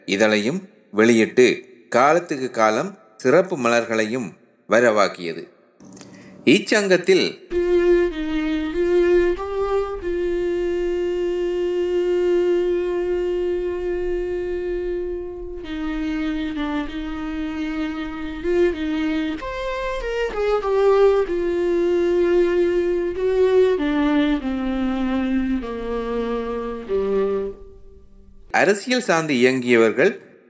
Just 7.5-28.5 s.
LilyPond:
\new Staff \with { instrumentName = "viola" } { \time 4/4 \tempo 4 = 96 f'4 dis'4 f'4 g'4 | f'1~ | f'1~ | f'4 dis'4. d'8 dis'4~ |
dis'4. f'8 dis'4 c''4 | ais'8 gis'8 g'4 f'2~ | f'4 fis'4 d'4 c'4~ | c'4 ais2 g4 | }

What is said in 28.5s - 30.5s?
அரசியல் சார்ந்து இயங்கியவர்கள்